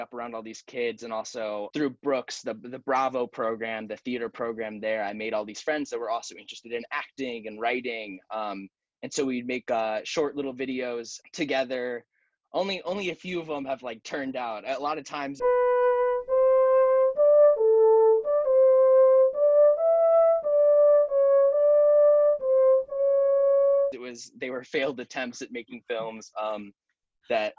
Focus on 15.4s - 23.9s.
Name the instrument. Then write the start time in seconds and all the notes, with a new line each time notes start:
horn
15.40 B4
16.28 C5
17.16 D5
17.57 A4
18.24 D5
18.45 C5
19.33 D5
19.77 E5
20.43 D5
21.08 C#5
21.52 D5
22.40 C5
22.88 C#5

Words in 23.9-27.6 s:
it was they were failed attempts at making films um, that